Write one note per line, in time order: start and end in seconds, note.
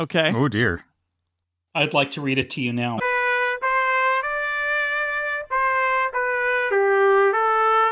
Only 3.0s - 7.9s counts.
3.00 3.60 B4
3.62 4.22 C5
4.22 5.46 D5
5.50 6.12 C5
6.13 6.71 B4
6.71 7.32 G4
7.32 7.92 A4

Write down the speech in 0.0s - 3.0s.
Okay. Oh dear. I'd like to read it to you now.